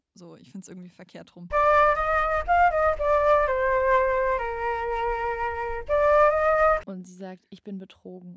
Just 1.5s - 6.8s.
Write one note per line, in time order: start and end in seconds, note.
1.51 1.95 D5
1.95 2.43 D#5
2.47 2.71 F5
2.71 2.95 D#5
2.99 3.47 D5
3.47 4.38 C5
4.38 5.83 A#4
5.88 6.29 D5
6.29 6.78 D#5